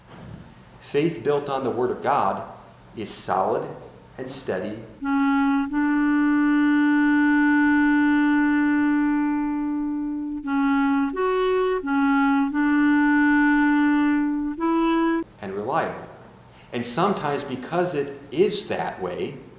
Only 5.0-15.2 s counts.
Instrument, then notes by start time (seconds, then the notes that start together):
clarinet
5.00 C#4
5.69 D4
10.43 C#4
11.12 F#4
11.82 C#4
12.51 D4
14.57 E4